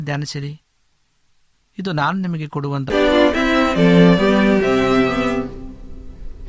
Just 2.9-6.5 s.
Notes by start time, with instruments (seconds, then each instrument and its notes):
2.90 cello B3, viola D4, violin G4 D5
3.11 violin F4
3.33 viola C4, cello C4, violin E4 E5
3.75 cello F3, violin A4 D5
4.17 cello G3, viola B3, violin G4
4.60 cello C3, viola C4, violin E5
5.05 viola B3